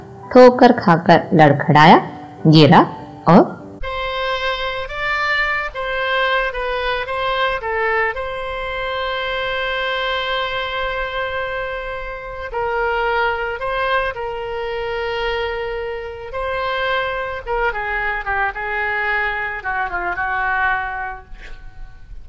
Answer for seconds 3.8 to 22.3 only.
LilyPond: \new Staff \with { instrumentName = "oboe" } { \time 4/4 \tempo 4 = 110 c''2 d''4. c''8~ | c''4 b'4 c''4 a'4 | c''1~ | c''1 |
ais'2 c''4 ais'4~ | ais'2. c''4~ | c''4 ais'8 gis'4 g'8 gis'4~ | gis'4 fis'8 f'8 fis'2 | }